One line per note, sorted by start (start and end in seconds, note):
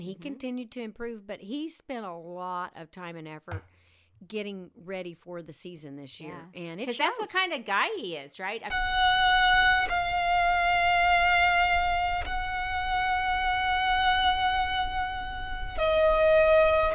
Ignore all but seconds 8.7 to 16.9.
8.70 9.88 F#5
9.89 12.24 F5
12.25 15.77 F#5
15.77 16.95 D#5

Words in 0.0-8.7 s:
Mm-hmm. he continued to improve but he spent a lot of time and effort getting ready for the season this year and it because that's what kind of guy he is, right? I